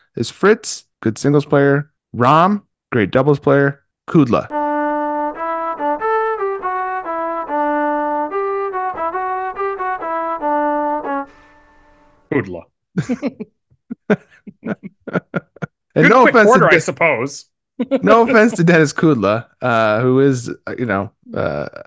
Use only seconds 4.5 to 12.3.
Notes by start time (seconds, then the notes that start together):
4.50 D4
5.35 E4
5.78 D4
6.00 A4
6.38 G4
6.62 F#4
7.04 E4
7.48 D4
8.30 G4
8.72 F#4
8.96 E4
9.12 F#4
9.56 G4
9.78 F#4
10.01 E4
10.40 D4
11.05 C#4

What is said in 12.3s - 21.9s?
Kudla. And Good no offense, quarter, I to, suppose. no offense to Denis Kudla, uh, who is you know uh,